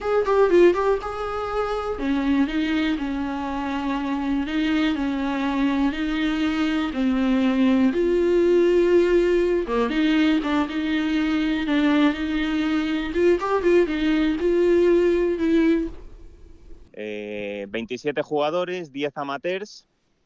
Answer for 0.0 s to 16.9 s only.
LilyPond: \new Staff \with { instrumentName = "viola" } { \time 4/4 \tempo 4 = 121 gis'8 g'8 f'8 g'8 gis'2 | cis'4 dis'4 cis'2~ | cis'4 dis'4 cis'2 | dis'2 c'2 |
f'2.~ f'8 ais8 | dis'4 d'8 dis'2 d'8~ | d'8 dis'2 f'8 g'8 f'8 | dis'4 f'2 e'4 | }